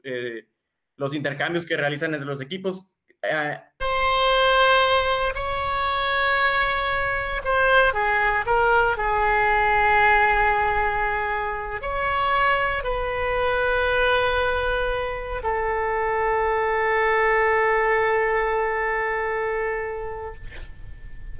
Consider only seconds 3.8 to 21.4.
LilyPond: \new Staff \with { instrumentName = "oboe" } { \time 4/4 \tempo 4 = 116 c''2. cis''4~ | cis''2. c''4 | gis'4 ais'4 gis'2~ | gis'2.~ gis'8 cis''8~ |
cis''4. b'2~ b'8~ | b'2~ b'8 a'4.~ | a'1~ | a'1 | }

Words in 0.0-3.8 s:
eh, los intercambios que realizan entre los equipos. Eh,